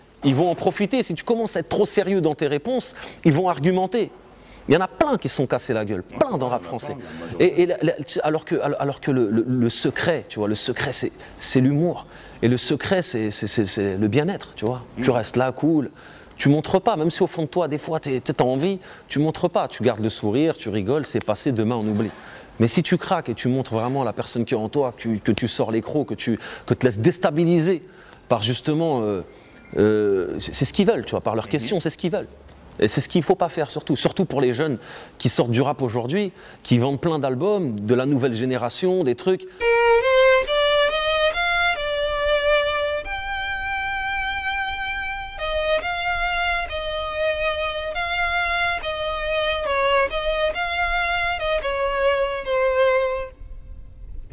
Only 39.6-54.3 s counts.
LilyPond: \new Staff \with { instrumentName = "violin" } { \time 4/4 \tempo 4 = 140 ais'4 c''4 d''4 dis''4 | f''4 d''2. | g''1~ | g''4. dis''4 f''4.~ |
f''8 dis''2. f''8~ | f''4. dis''2 cis''8~ | cis''8 dis''4 f''2 dis''8 | cis''2 c''2 | }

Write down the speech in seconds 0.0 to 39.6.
ils vont en profiter. Si tu commences à être trop sérieux dans tes réponses, ils vont argumenter. Il y en a plein qui se sont cassés la gueule, plein dans le rap français. Et, et la- la- tu sais, alors que, alors que le, le- le secret, tu vois, le secret, c'est, l'humour. Et le secret, c'est, le bien-être, tu vois. Tu restes là, cool. Tu montres pas, même si au fond de toi, des fois, tu as envie, tu montres pas. Tu gardes le sourire, tu rigoles, c'est passé, demain on oublie. Mais si tu craques et tu montres vraiment la personne qui est en toi, que tu, que tu sors les crocs, que tu que te laisses déstabiliser par justement. euh, euh, c'est c'est ce qu'ils veulent, tu vois, par leurs questions, c'est ce qu'ils veulent. Et c'est ce qu'il ne faut pas faire, surtout, surtout pour les jeunes qui sortent du rap aujourd'hui, qui vendent plein d'albums, de la nouvelle génération, des trucs.